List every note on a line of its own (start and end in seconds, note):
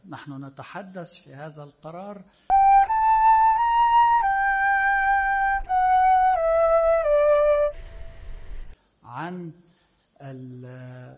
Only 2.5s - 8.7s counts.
2.50 2.85 G5
2.87 3.57 A5
3.57 4.22 A#5
4.22 5.61 G5
5.66 6.35 F#5
6.35 7.03 E5
7.03 7.73 D5